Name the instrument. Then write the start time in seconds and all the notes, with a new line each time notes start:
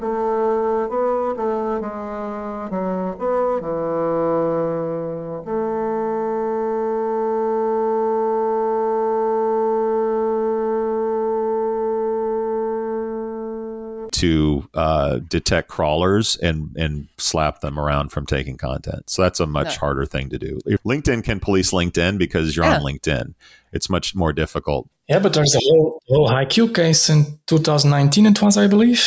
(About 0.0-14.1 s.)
bassoon
0.00 A3
0.88 B3
1.36 A3
1.80 G#3
2.69 F#3
3.19 B3
3.60 E3
5.45 A3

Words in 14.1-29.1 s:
to uh, detect crawlers and and slap them around from taking content. So that's a much no. harder thing to do. LinkedIn can police LinkedIn because you're yeah. on LinkedIn. It's much more difficult. Yeah, but there's a whole, whole hiQ case in 2019, it was, I believe.